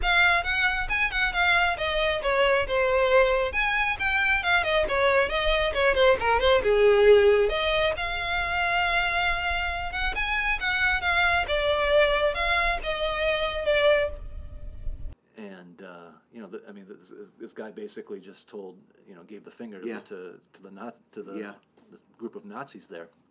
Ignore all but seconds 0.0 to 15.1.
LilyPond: \new Staff \with { instrumentName = "violin" } { \time 4/4 \tempo 4 = 136 f''4 fis''4 gis''8 fis''8 f''4 | dis''4 cis''4 c''2 | gis''4 g''4 f''8 dis''8 cis''4 | dis''4 cis''8 c''8 ais'8 c''8 gis'4~ |
gis'4 dis''4 f''2~ | f''2~ f''8 fis''8 gis''4 | fis''4 f''4 d''2 | f''4 dis''2 d''4 | }